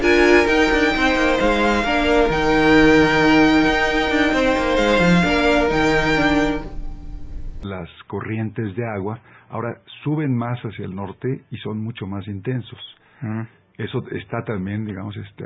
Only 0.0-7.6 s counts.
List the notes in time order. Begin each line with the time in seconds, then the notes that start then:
0.00 D4 F4 A#4 G#5
0.46 D#4 G5
0.71 D4
0.95 C4 C5
1.15 A#3
1.39 G#3 F5
1.83 A#3 D4 A#4
2.29 D#3 D#4 G5
3.66 D#4
4.09 D4
4.32 C4 C5
4.57 A#3
4.76 G#3 F5
4.99 F3
5.23 A#3 D4 A#4
5.68 D#3 D#4 G5
6.16 D4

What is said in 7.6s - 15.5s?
las corrientes de agua, ahora suben más hacia el norte y son mucho más intensos. Mm. Eso está también, digamos, este,